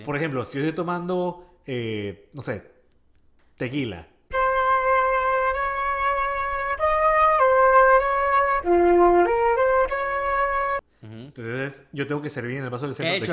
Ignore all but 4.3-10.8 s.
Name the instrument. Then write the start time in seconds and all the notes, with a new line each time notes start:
flute
4.32 C5
5.53 C#5
6.78 D#5
7.39 C5
7.99 C#5
8.64 F4
9.25 A#4
9.56 C5
9.89 C#5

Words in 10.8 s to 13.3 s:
entonces yo tengo que servir en el vaso del ¿Qué centro he hecho?